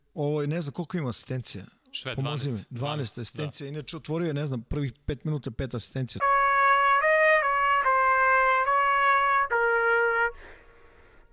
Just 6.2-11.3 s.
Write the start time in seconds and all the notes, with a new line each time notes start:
6.20 C#5
7.01 D#5
7.42 C#5
7.84 C5
8.65 C#5
9.51 A#4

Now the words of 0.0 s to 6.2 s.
ovo je, ne znam koliko ima asistencija. Šved Pomozi 12. mi, 12 asistencija. Inače, otvorio je, ne znam, prvih 5 minuta pet asistencija.